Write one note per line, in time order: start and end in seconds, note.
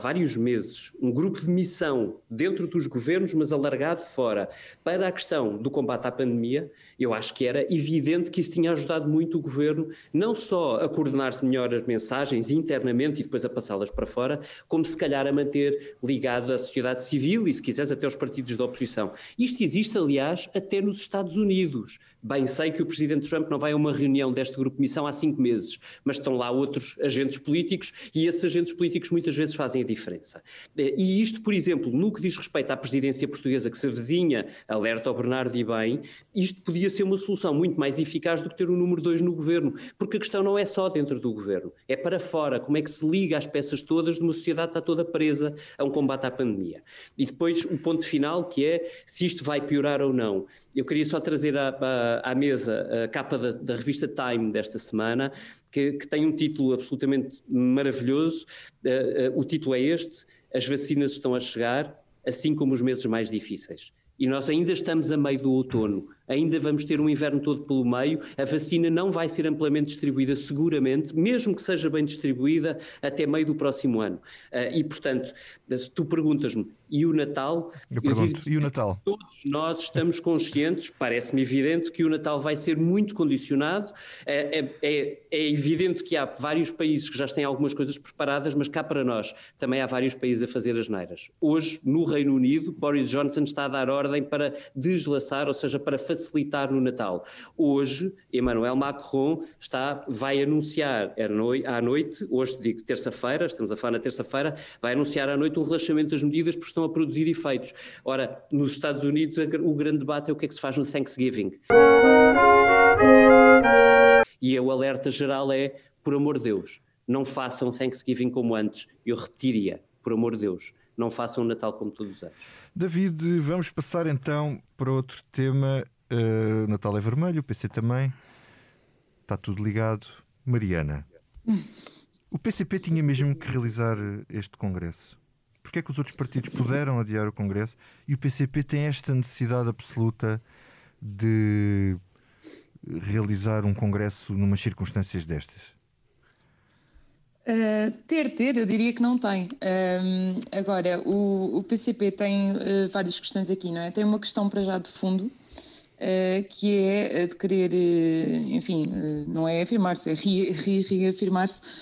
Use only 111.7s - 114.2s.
111.70 112.01 A#3
111.70 112.03 C#4
111.70 112.34 A#4
111.70 112.34 F#5
112.01 112.31 C4
112.01 112.34 D#4
112.31 112.95 C#4
112.31 112.66 F4
112.31 112.97 F5
112.38 112.67 G#4
112.67 112.96 F#4
112.67 112.99 A#4
112.96 113.61 C4
112.96 113.60 G#4
112.96 113.62 C5
112.96 113.29 D#5
113.29 113.61 F5
113.61 114.23 A#3
113.61 114.23 A#4
113.61 114.23 C#5
113.61 114.23 G5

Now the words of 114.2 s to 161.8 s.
e o alerta geral é, por amor de Deus, não façam Thanksgiving como antes. Eu repetiria, por amor de Deus, não façam o Natal como todos os anos. David, vamos passar então para outro tema. Uh, Natal é vermelho, o PC também. Está tudo ligado. Mariana, o PCP tinha mesmo que realizar este Congresso. Porquê é que os outros partidos puderam adiar o Congresso e o PCP tem esta necessidade absoluta de realizar um congresso numas circunstâncias destas? Uh, ter, ter, eu diria que não tem. Um, agora, o, o PCP tem uh, várias questões aqui, não é? Tem uma questão para já de fundo, uh, que é de querer, enfim, não é afirmar-se, é reafirmar-se